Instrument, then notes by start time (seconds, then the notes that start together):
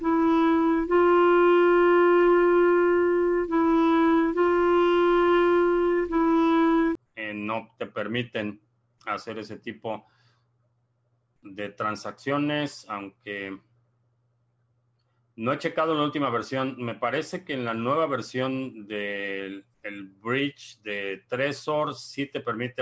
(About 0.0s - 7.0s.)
clarinet
0.00 E4
0.87 F4
3.47 E4
4.33 F4
6.08 E4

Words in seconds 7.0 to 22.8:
eh, no te permiten hacer ese tipo de transacciones, aunque no he checado la última versión. Me parece que en la nueva versión del el bridge de Trezor sí te permite